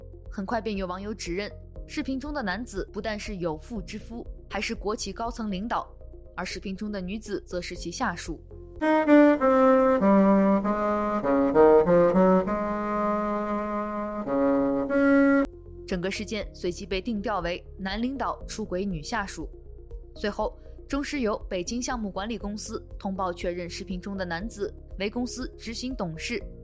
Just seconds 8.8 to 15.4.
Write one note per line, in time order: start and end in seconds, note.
8.81 9.06 D#4
9.06 9.36 D4
9.40 10.00 C4
10.00 10.60 G3
10.63 11.22 G#3
11.22 11.52 C#3
11.53 11.83 D#3
11.85 12.13 F3
12.13 12.43 F#3
12.46 14.25 G#3
14.25 14.85 C#3
14.88 15.45 C#4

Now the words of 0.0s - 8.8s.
很快便有网友指认，视频中的男子不但是有妇之夫，还是国企高层领导，而视频中的女子则是其下属。